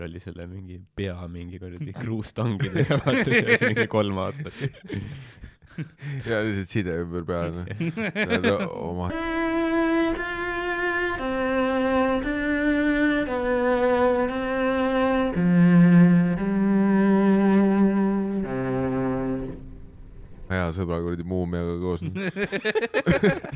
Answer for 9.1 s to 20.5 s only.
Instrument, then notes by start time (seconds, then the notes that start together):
cello
9.10 E4
10.16 F4
11.19 C4
12.23 D4
13.26 B3
14.29 C4
15.35 F3
16.36 G3
18.43 C3